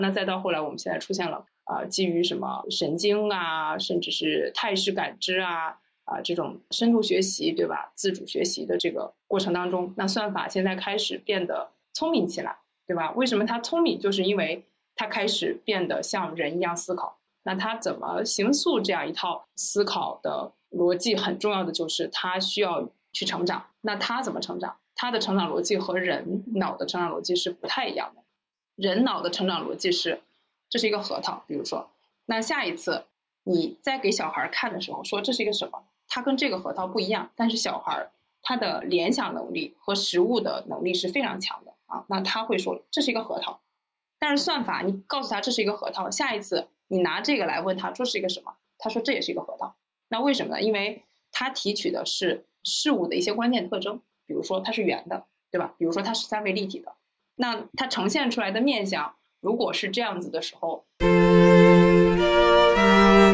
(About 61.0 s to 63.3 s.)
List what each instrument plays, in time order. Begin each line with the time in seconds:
61.00 cello F3, viola F4, violin A4 C5
62.16 cello A#3, violin A#4 D5
62.75 cello G3, viola G4, violin E5